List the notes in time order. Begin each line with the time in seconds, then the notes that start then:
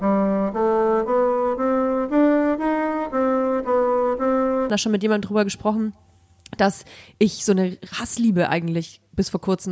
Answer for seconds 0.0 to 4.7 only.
0.00 G3
0.53 A3
1.05 B3
1.56 C4
2.10 D4
2.58 D#4
3.11 C4
3.65 B3
4.18 C4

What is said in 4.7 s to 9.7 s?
da schon mit jemandem drüber gesprochen, dass ich so eine Hassliebe eigentlich bis vor kurzem